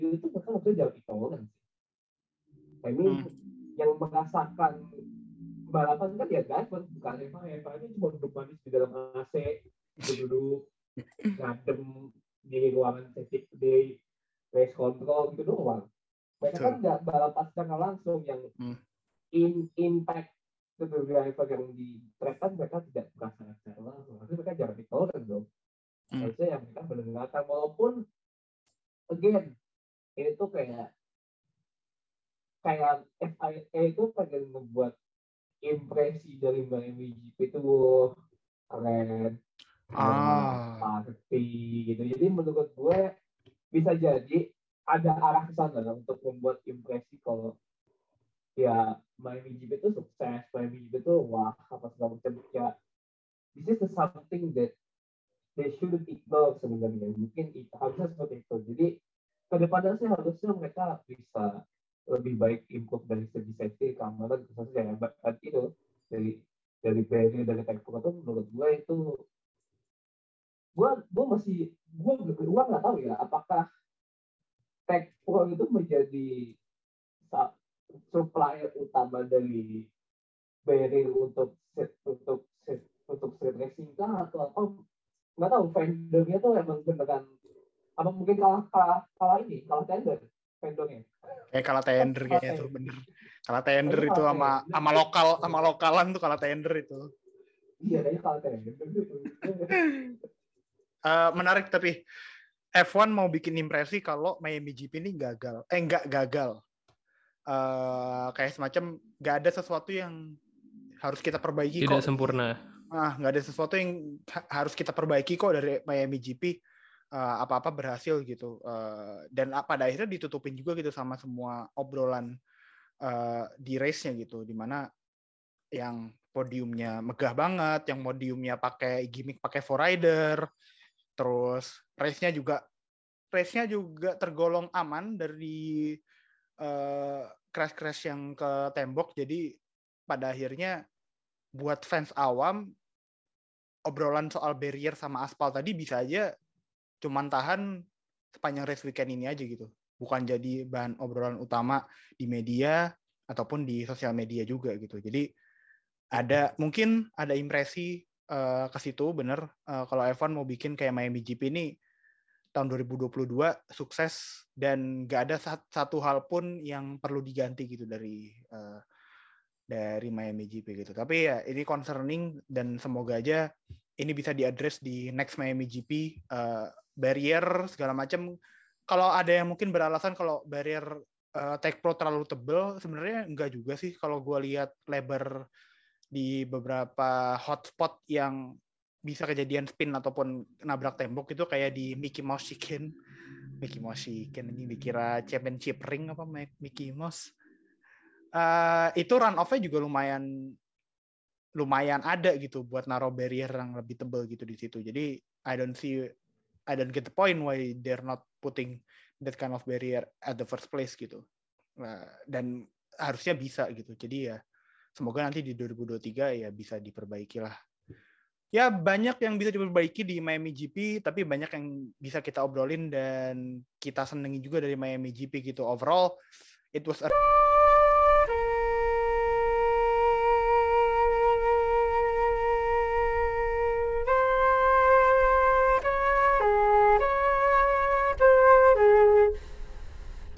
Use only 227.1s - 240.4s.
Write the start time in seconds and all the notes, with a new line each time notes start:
227.10 D5
228.27 A#4
234.06 C5
235.83 C#5
236.40 G#4
236.99 C#5
238.19 C5
238.75 G#4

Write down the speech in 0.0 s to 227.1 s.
do itu mereka harusnya jauh tolongan sih. I mean hmm. yang merasakan balapan kan ya driver bukan Eva. Eva ini cuma duduk manis di dalam AC duduk ngadem di ruangan safety di race control gitu doang mereka kan nggak balapan secara langsung yang hmm. in impact sebagai driver yang di track kan mereka tidak merasakan secara langsung. Harusnya mereka jangan ditolak dong. Hmm. Harusnya yang mereka mendengarkan walaupun again ini tuh kayak kayak FIA itu pengen membuat impresi dari Miami GP itu keren, ah. party gitu. Jadi menurut gue bisa jadi ada arah ke sana untuk membuat impresi kalau ya Miami GP itu sukses, Miami GP itu wah apa segala macam. Ya this is the something that they shouldn't ignore sebenarnya. Mungkin itu, harusnya seperti itu. Jadi ke depannya sih harusnya mereka bisa lebih baik improve dari segi safety keamanan khususnya ya bahkan itu dari dari barrier dari teknik itu menurut gue itu gue gue masih gue gue nggak tahu ya apakah tech pro itu menjadi supplier utama dari barrier untuk set untuk set untuk set racing kah atau apa? Nggak tahu vendornya tuh emang beneran apa mungkin kalah kalah kalah ini kalah tender vendornya? Eh kalah tender kayaknya tuh bener. Kalah tender itu sama sama lokal sama lokalan tuh kalah tender itu. Iya kayaknya kalah tender. Uh, menarik tapi F1 mau bikin impresi kalau Miami GP ini gagal. Eh enggak gagal. Uh, kayak semacam nggak ada sesuatu yang harus kita perbaiki tidak kok. sempurna. Ah nggak ada sesuatu yang ha harus kita perbaiki kok dari Miami GP uh, eh, apa-apa berhasil gitu. Uh, dan pada akhirnya ditutupin juga gitu sama semua obrolan uh, di race-nya gitu. Di mana yang podiumnya megah banget yang podiumnya pakai gimmick pakai four rider terus race-nya juga race-nya juga tergolong aman dari uh, crash-crash yang ke tembok. Jadi pada akhirnya buat fans awam obrolan soal barrier sama aspal tadi bisa aja cuman tahan sepanjang race weekend ini aja gitu. Bukan jadi bahan obrolan utama di media ataupun di sosial media juga gitu. Jadi ada mungkin ada impresi uh, ke situ bener. Uh, kalau Evan mau bikin kayak Miami GP ini tahun 2022 sukses dan gak ada satu hal pun yang perlu diganti gitu dari uh, dari Miami GP gitu. Tapi ya ini concerning dan semoga aja ini bisa diadres di next Miami GP uh, barrier segala macam. Kalau ada yang mungkin beralasan kalau barrier uh, Tech Pro terlalu tebel, sebenarnya enggak juga sih kalau gue lihat lebar di beberapa hotspot yang bisa kejadian spin ataupun nabrak tembok itu kayak di Mickey Mouse Chicken. Mickey Mouse Chicken ini dikira championship ring apa Mickey Mouse uh, itu run off-nya juga lumayan lumayan ada gitu buat naruh barrier yang lebih tebal gitu di situ. Jadi I don't see I don't get the point why they're not putting that kind of barrier at the first place gitu. Uh, dan harusnya bisa gitu. Jadi ya semoga nanti di 2023 ya bisa diperbaiki lah. Ya banyak yang bisa diperbaiki di Miami GP, tapi banyak yang bisa kita obrolin dan kita senengi juga dari Miami GP gitu. Overall, it was a